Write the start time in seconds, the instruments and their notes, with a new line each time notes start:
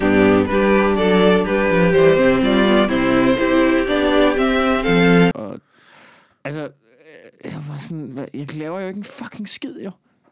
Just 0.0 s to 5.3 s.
0.00 cello G2, viola B3, violin D4 G4
0.45 cello G3, viola D4, violin G4 B4
0.96 cello F#3, violin A4 D5
1.44 cello G3, violin G4 B4
1.70 cello F3
1.93 cello E3, viola G3, violin C5
2.16 cello C3, viola C4
2.41 cello G3, violin F4 D5
2.66 viola B3
2.87 cello C3, viola C4, violin E4 C5
3.37 cello C4, viola E4, violin G4
3.86 cello B3, viola D4, violin D5
4.36 viola C4, cello C4, violin E5
4.83 cello F3, violin A4 F5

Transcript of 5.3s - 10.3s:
Og, altså, øh, jeg var sådan, jeg laver jo ikke en fucking skid, jo.